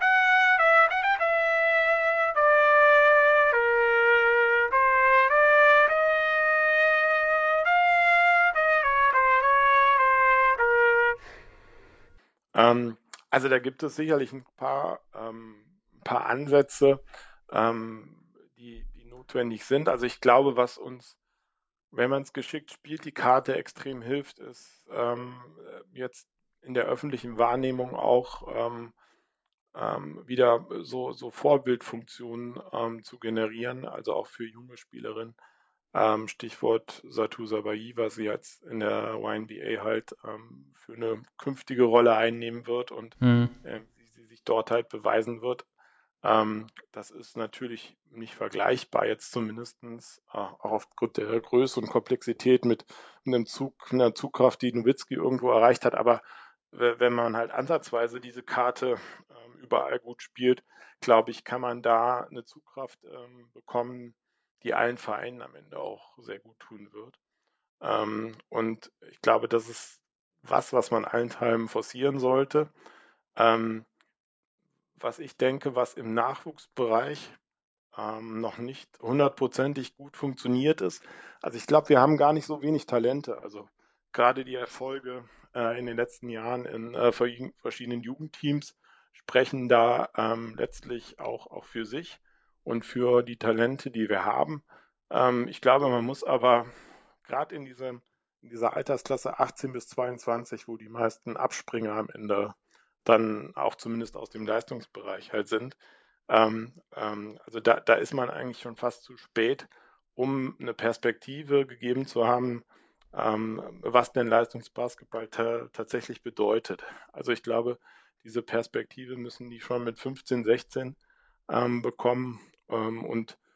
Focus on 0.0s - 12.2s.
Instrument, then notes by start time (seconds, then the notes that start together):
trumpet
0.00 F#5
0.58 E5
0.90 F#5
1.03 G5
1.19 E5
2.34 D5
3.52 A#4
4.71 C5
5.29 D5
5.88 D#5
7.64 F5
8.54 D#5
8.83 C#5
9.13 C5
9.41 C#5
9.98 C5
10.58 A#4